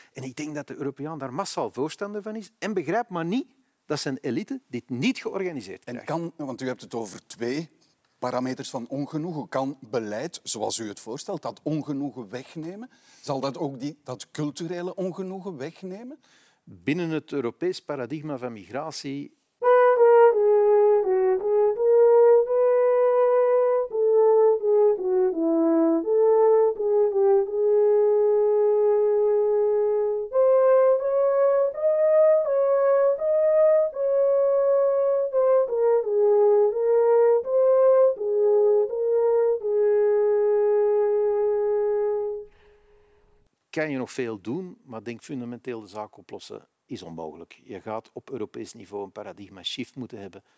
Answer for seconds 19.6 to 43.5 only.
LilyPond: \new Staff \with { instrumentName = "horn" } { \time 4/4 \tempo 4 = 84 b'8 ais'8 gis'4 fis'8 gis'8 ais'4 | b'2 a'4 gis'8 fis'8 | e'4 a'4 gis'8 g'8 gis'4~ | gis'2. c''4 |
cis''4 dis''4 cis''4 dis''4 | cis''2 c''8 ais'8 gis'4 | ais'4 c''4 gis'4 ais'4 | gis'1 | }